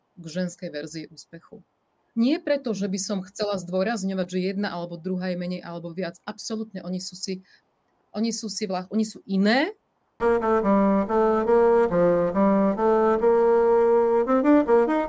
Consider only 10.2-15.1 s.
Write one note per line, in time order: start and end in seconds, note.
10.20 10.40 A#3
10.40 10.62 A3
10.63 11.05 G3
11.08 11.45 A3
11.45 11.88 A#3
11.89 12.32 F3
12.33 12.76 G3
12.76 13.18 A3
13.20 14.26 A#3
14.26 14.42 C4
14.42 14.64 D4
14.66 14.87 A#3
14.87 15.08 D#4